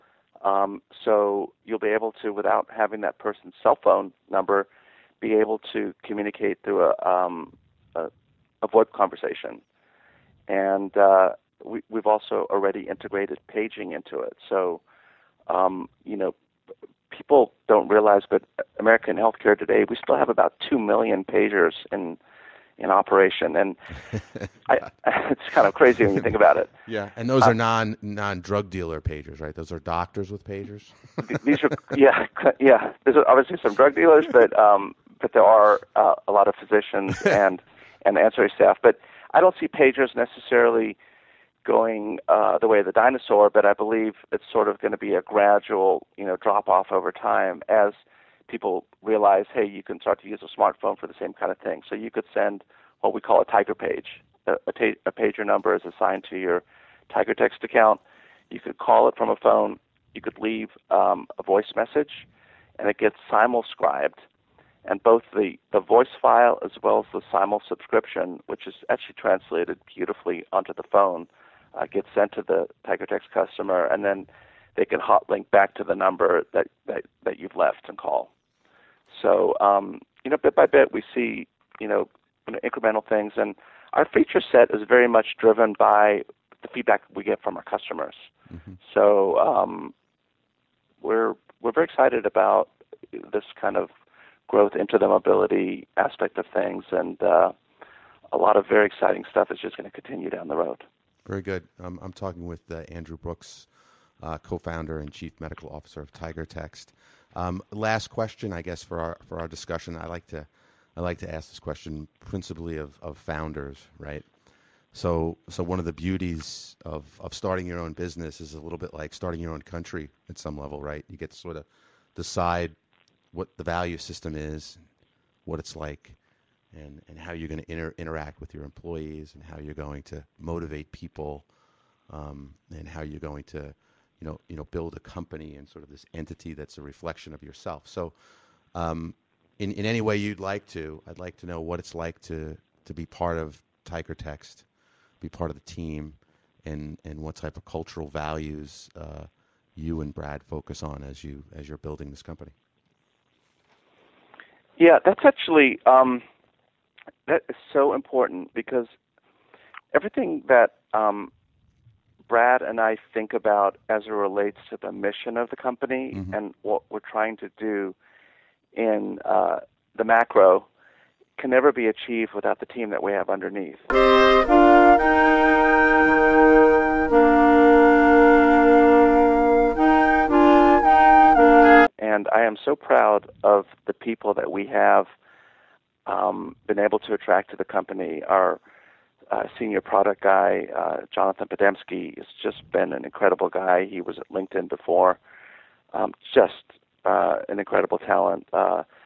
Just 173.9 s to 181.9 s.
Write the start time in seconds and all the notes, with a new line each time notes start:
173.90 C4 G4 C5 D#5
174.44 D4 F4 A#4 F5
174.97 D#4 G5
176.04 D#3
177.08 A#3 D4 F5
179.75 D#4 G5
180.28 D4 F4 G#5
180.82 D#4 G5
181.34 A#3 D4 F5
181.61 G#4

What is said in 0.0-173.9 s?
Um, so you'll be able to, without having that person's cell phone number, be able to communicate through a, um, a, a VoIP conversation. And uh, we, we've also already integrated paging into it. So, um, you know, people don't realize, but American healthcare today, we still have about two million pagers in in operation, and I, it's kind of crazy when you think about it. Yeah, and those are non non drug dealer pagers, right? Those are doctors with pagers. These are yeah yeah. There's obviously some drug dealers, but um, but there are uh, lot of physicians and and ancillary staff. But I don't see pagers necessarily going uh, the way of the dinosaur, but I believe it's sort of going to be a gradual, you know, drop off over time as people realize, hey, you can start to use a smartphone for the same kind of thing. So you could send what we call a Tiger page. A, pager number is assigned to your Tiger Text account. You could call it from a phone. You could leave um, a voice message, and it gets simulscribed. And both the, the voice file as well as the simul subscription, which is actually translated beautifully onto the phone, uh, gets sent to the Tiger Text customer, and then they can hot link back to the number that, that, that you've left and call. So, um, you know, bit by bit, we see, you know, incremental things. And our feature set is very much driven by the feedback we get from our customers. Mm-hmm. So um, we're we're very excited about this kind of growth into the mobility aspect of things, and uh, a lot of very exciting stuff is just going to continue down the road. Very good. Um, I'm talking with uh, Andrew Brooks, uh, co-founder and chief medical officer of Tiger Text. Um, last question, I guess, for our for our discussion. I like to I like to ask this question principally of, of founders, right? So, so one of the beauties of, of starting your own business is a little bit like starting your own country at some level, right? You get to sort of decide what the value system is, what it's like, and, and how you're going to inter- interact with your employees, and how you're going to motivate people, um, and how you're going to, you know, you know, build a company and sort of this entity that's a reflection of yourself. So, um, in, in any way you'd like to, I'd like to know what it's like to, to be part of Tiger Text, be part of the team, and, and what type of cultural values uh, you and Brad focus on as you as you're building this company. Yeah, that's actually um, that is so important because everything that um, Brad and I think about as it relates to the mission of the company mm-hmm. and what we're trying to do in uh, the macro can never be achieved without the team that we have underneath.